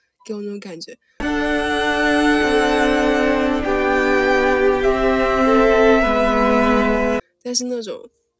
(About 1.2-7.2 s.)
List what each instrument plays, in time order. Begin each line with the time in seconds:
1.20 cello D4, viola D4, violin A4 F#5
2.42 cello C4
3.63 cello B3, violin G4 G5
4.82 cello C4, viola C4, violin E5
5.45 violin A4
6.02 cello G#3, viola B3, violin B4